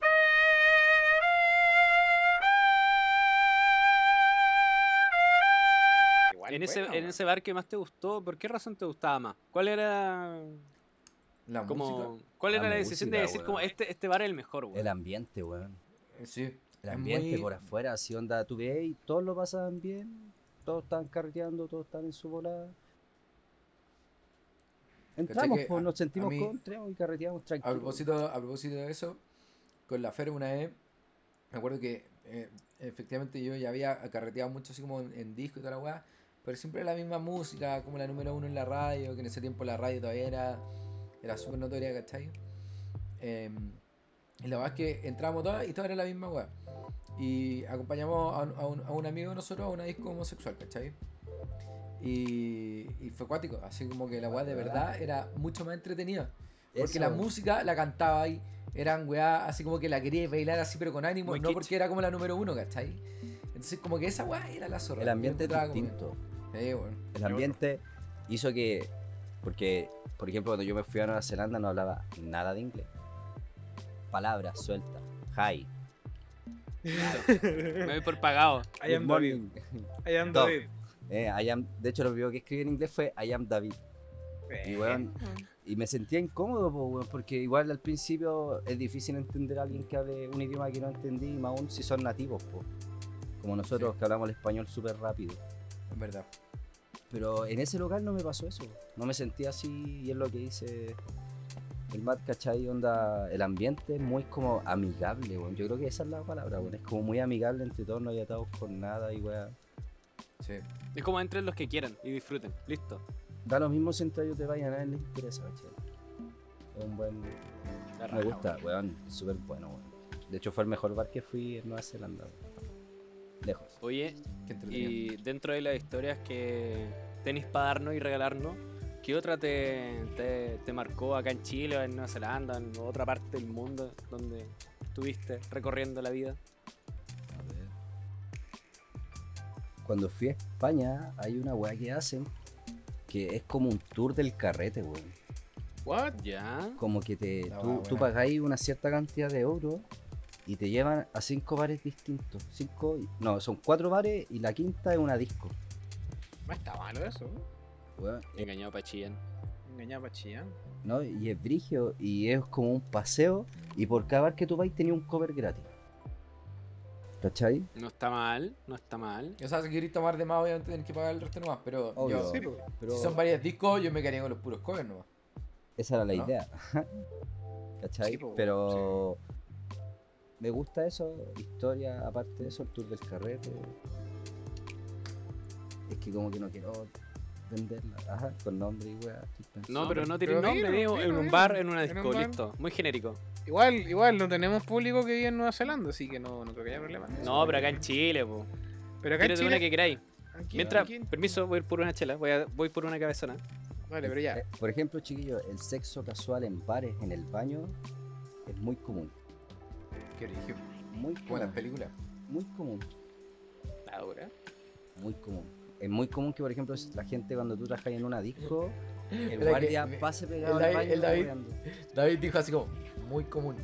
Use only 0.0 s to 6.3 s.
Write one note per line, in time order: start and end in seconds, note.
0.02 1.20 D#5
1.20 2.40 F5
2.41 5.11 G5
5.11 5.41 F5
5.41 6.31 G5